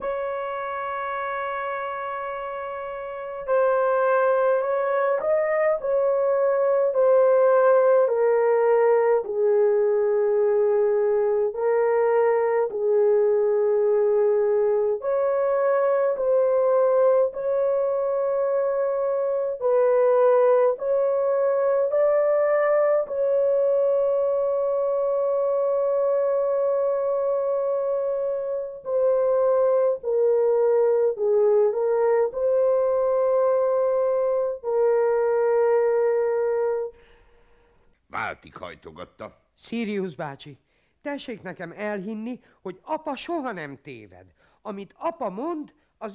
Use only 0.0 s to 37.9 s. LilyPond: \new Staff \with { instrumentName = "horn" } { \time 4/4 \tempo 4 = 52 cis''2. c''4 | cis''8 dis''8 cis''4 c''4 ais'4 | gis'2 ais'4 gis'4~ | gis'4 cis''4 c''4 cis''4~ |
cis''4 b'4 cis''4 d''4 | cis''1~ | cis''4 c''4 ais'4 gis'8 ais'8 | c''2 ais'2 | }